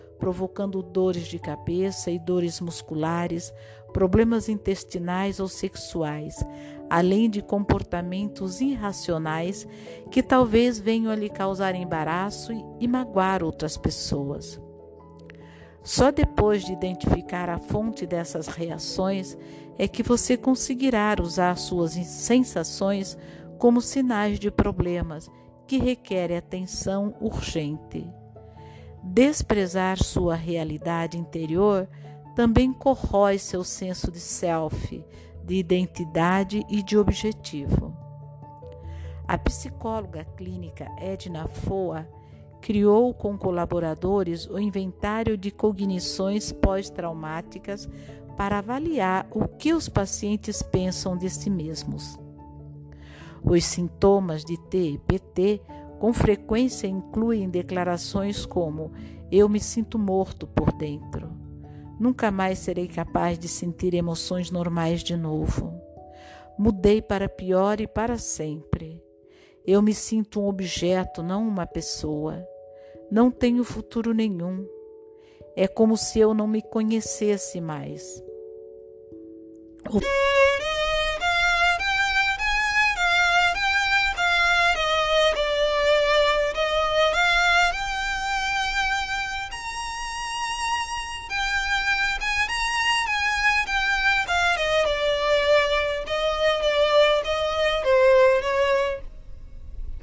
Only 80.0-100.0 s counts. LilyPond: \new Staff \with { instrumentName = "violin" } { \time 4/4 \tempo 4 = 101 cis''4 dis''4 f''4 g''4 | gis''4 f''4 g''4 f''4 | dis''4 d''2 dis''4 | f''4 g''2. |
ais''2. g''4~ | g''8 gis''8 ais''4 gis''4 g''4 | f''8 dis''8 d''2 dis''4 | d''4 dis''4 c''4 cis''4 | }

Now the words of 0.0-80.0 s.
provocando dores de cabeça e dores musculares, problemas intestinais ou sexuais, além de comportamentos irracionais que talvez venham a lhe causar embaraço e magoar outras pessoas. Só depois de identificar a fonte dessas reações é que você conseguirá usar suas sensações como sinais de problemas que requerem atenção urgente. Desprezar sua realidade interior também corrói seu senso de self, de identidade e de objetivo. A psicóloga clínica Edna Foa criou com colaboradores o inventário de cognições pós-traumáticas para avaliar o que os pacientes pensam de si mesmos. Os sintomas de TPT com frequência incluem declarações como: Eu me sinto morto por dentro. Nunca mais serei capaz de sentir emoções normais de novo. Mudei para pior e para sempre. Eu me sinto um objeto, não uma pessoa. Não tenho futuro nenhum. É como se eu não me conhecesse mais. O